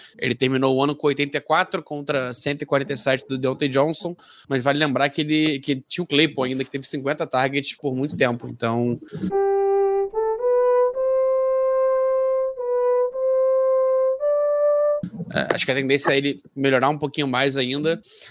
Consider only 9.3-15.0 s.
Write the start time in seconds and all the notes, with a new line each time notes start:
9.30 G4
10.13 A4
10.38 B4
10.94 C5
12.57 B4
13.12 C5
14.19 D5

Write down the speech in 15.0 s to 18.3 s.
é, acho que a tendência é ele melhorar um pouquinho mais ainda.